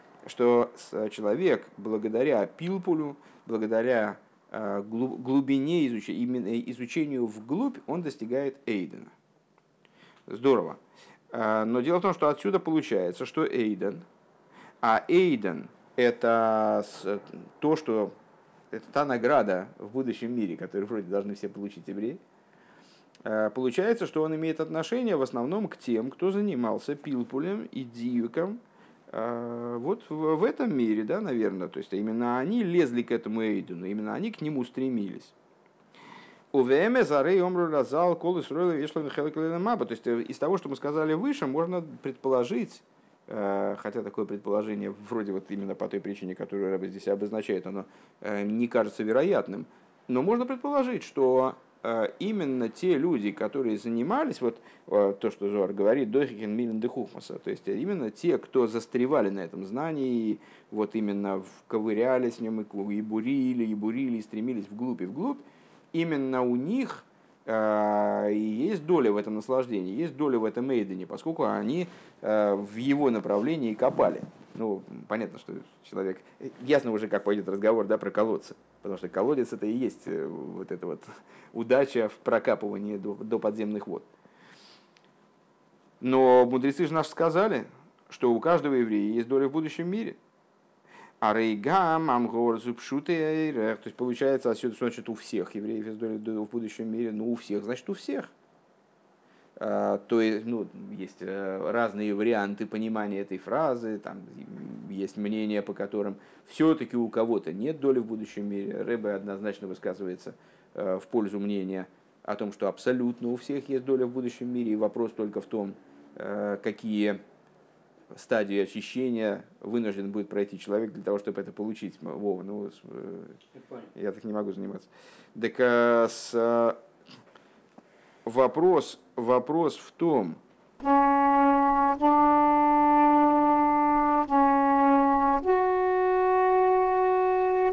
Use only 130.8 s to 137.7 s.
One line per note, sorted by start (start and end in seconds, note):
130.80 131.95 C#4
131.96 134.25 D4
134.25 135.40 C#4
135.41 137.72 F#4